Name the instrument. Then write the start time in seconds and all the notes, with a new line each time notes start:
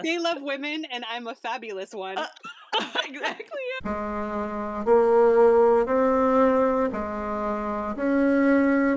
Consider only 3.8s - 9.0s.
bassoon
3.84 G#3
4.85 A#3
5.85 C4
6.92 G#3
7.96 C#4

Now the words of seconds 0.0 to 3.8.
they love women and I'm a fabulous one. Uh, exactly